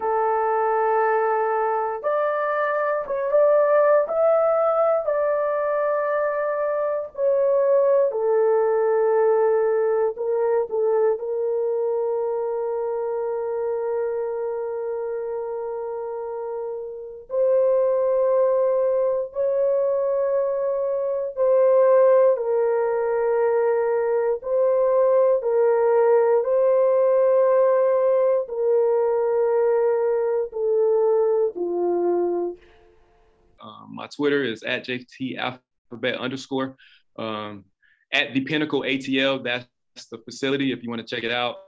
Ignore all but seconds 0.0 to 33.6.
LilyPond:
\new Staff \with { instrumentName = "horn" } { \time 4/4 \tempo 4 = 59 a'2 d''4 cis''16 d''8. | e''4 d''2 cis''4 | a'2 ais'8 a'8 ais'4~ | ais'1~ |
ais'4 c''2 cis''4~ | cis''4 c''4 ais'2 | c''4 ais'4 c''2 | ais'2 a'4 f'4 | }